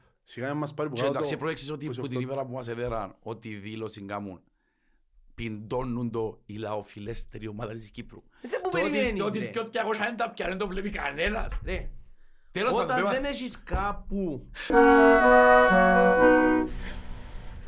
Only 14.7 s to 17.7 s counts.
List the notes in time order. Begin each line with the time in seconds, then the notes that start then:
14.70 A#3 C#4 F#4 F#5
14.96 E5
15.17 B3 D#5
15.69 F#3 A#3 C#5
15.93 B4
16.16 B2 D#4